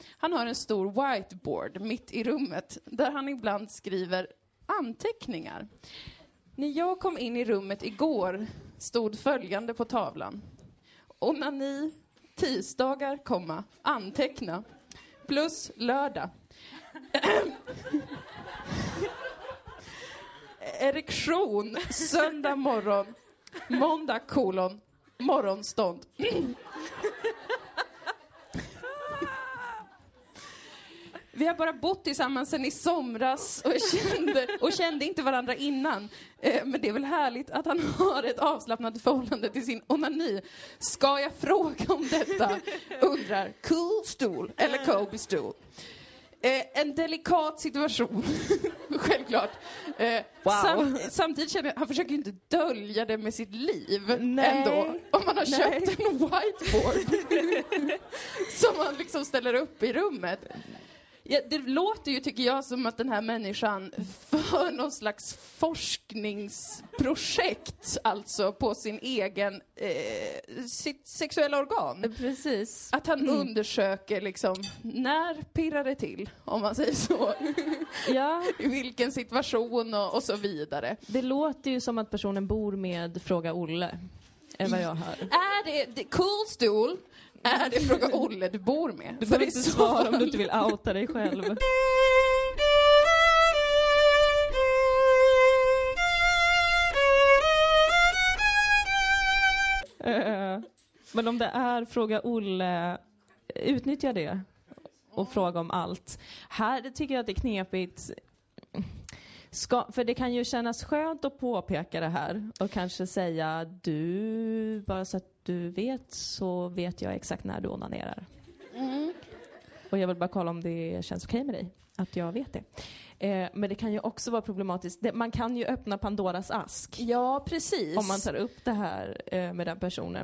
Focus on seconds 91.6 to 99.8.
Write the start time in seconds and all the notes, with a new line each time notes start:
91.60 C5
92.58 D5
93.04 E5
93.53 D5
94.52 C5
95.95 F5
96.94 C#5
97.41 D#5
97.89 F5
98.12 F#5
98.38 G#5
98.85 G5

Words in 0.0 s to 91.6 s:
Han har en stor whiteboard mitt i rummet, där han ibland skriver anteckningar. När jag kom in i rummet igår stod följande på tavlan. Onani, tisdagar, komma, anteckna. Plus lördag. Erektion, söndag morgon, måndag kolon, morgonstånd. Vi har bara bott tillsammans sen i somras och kände, och kände inte varandra innan. Eh, men det är väl härligt att han har ett avslappnat förhållande till sin onani. Ska jag fråga om detta? Undrar cool stol eller Kobe stol. Eh, en delikat situation, självklart. Eh, Wow. sam, samtidigt känner jag, han försöker ju inte dölja det med sitt liv Nej. ändå. Om man har Nej. köpt en whiteboard som man liksom ställer upp i rummet. Ja, det låter ju, tycker jag, som att den här människan för någon slags forskningsprojekt, alltså på sin egen, eh, sitt sexuella organ. Precis. Att han undersöker liksom, när pirrar det till, om man säger så? Ja, I vilken situation och, och så vidare. det låter ju som att personen bor med Fråga Olle. Är vad jag hör. Är det, det cool stool, är det Fråga Olle du bor med? Du behöver inte svara om du inte vill outa dig själv.